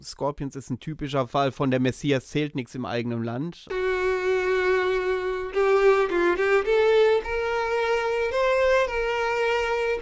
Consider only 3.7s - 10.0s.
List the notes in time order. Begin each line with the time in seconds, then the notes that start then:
3.70 F#4
5.53 G4
6.10 F4
6.36 G4
6.65 A4
7.24 A#4
8.31 C5
8.87 A#4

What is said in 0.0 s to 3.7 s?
Scorpions ist ein typischer Fall von der Messias zählt nichts im eigenen Land.